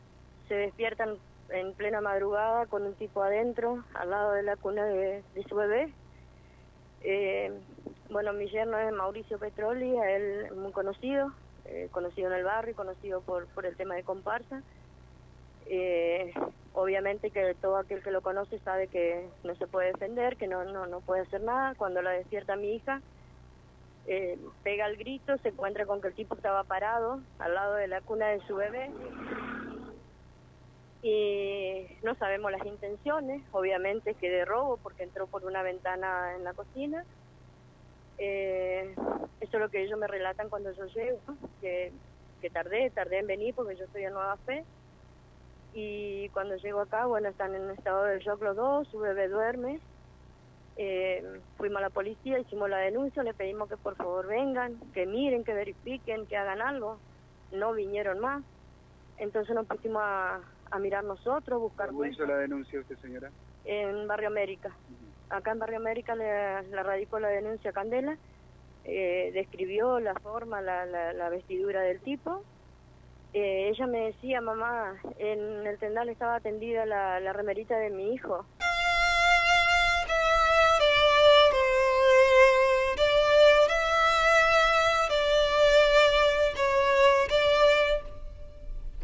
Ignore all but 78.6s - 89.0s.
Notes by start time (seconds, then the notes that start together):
78.60 F5
80.08 E5
80.79 D5
81.51 C5
82.97 D5
83.68 E5
85.09 D5
86.56 C#5
87.29 D5